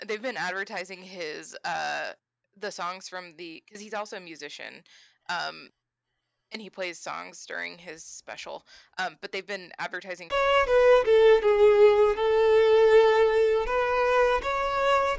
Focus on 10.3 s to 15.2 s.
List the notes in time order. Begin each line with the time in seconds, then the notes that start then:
10.30 C#5
10.66 B4
11.04 A4
11.42 G#4
12.16 A4
13.66 B4
14.42 C#5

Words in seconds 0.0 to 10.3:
they've been advertising his uh, the songs from the because he's also a musician, um, and he plays songs during his special. Um, but they've been advertising